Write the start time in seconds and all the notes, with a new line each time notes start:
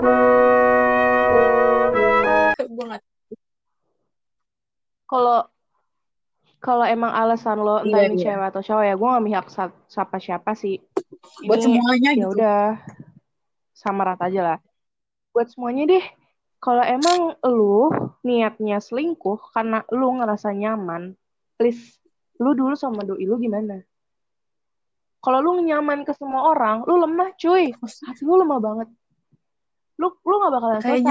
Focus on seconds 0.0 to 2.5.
0.00 B3 F#4 B4 D#5
1.31 A#3
1.92 G#3 E4 E5
2.23 D#4 G#5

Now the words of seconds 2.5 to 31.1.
Gue nggak kalau kalau emang alasan lo entah Iya, ini iya. cewek atau cowok ya, gue gak mihak siapa siapa sih. buat Ini semuanya ya gitu. udah sama rata aja lah. Buat semuanya deh. Kalau emang lu niatnya selingkuh karena lu ngerasa nyaman, please lu dulu sama doi lu gimana? Kalau lu nyaman ke semua orang, lu lemah cuy. Hati lu lemah banget. Lu lu gak bakalan Kayak selesai.